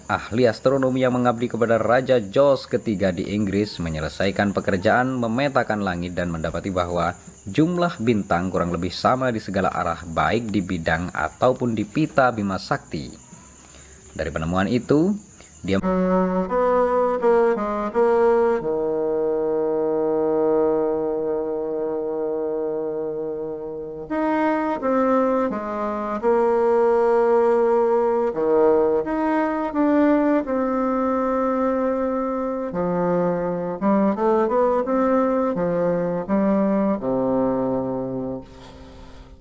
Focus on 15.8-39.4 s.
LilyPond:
\new Staff \with { instrumentName = "bassoon" } { \time 4/4 \tempo 4 = 85 fis4 b4 ais8 gis8 ais4 | dis1~ | dis2.~ dis8. dis'16~ | dis'8. c'4 gis4 ais4~ ais16~ |
ais4.~ ais16 dis4 dis'4 d'16~ | d'8. c'2.~ c'16 | f4. g8 a8 b8 c'4 | f4 g4 c2 | }